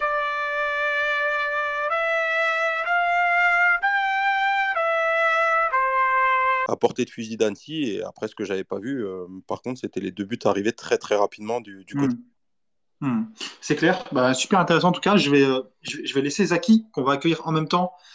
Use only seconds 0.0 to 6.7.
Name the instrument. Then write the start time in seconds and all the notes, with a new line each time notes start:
trumpet
0.00 D5
1.89 E5
2.85 F5
3.81 G5
4.75 E5
5.71 C5